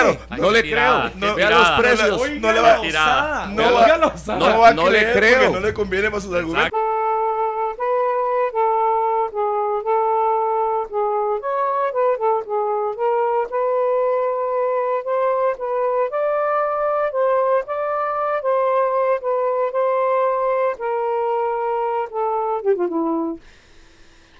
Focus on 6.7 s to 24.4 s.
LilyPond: \new Staff \with { instrumentName = "saxophone" } { \time 4/4 \tempo 4 = 115 a'2 b'4. a'8~ | a'4 gis'4 a'2 | gis'4 cis''4 b'8 a'8 gis'4 | ais'4 b'2. |
c''4 b'4 d''2 | c''4 d''4. c''4. | b'4 c''2 ais'4~ | ais'4. a'4 g'16 f'16 e'4 | }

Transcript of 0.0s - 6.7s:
Claro, no le creo. Vea los precios. No le va a tirar. No va a No le creo. No le conviene para sus argumentos.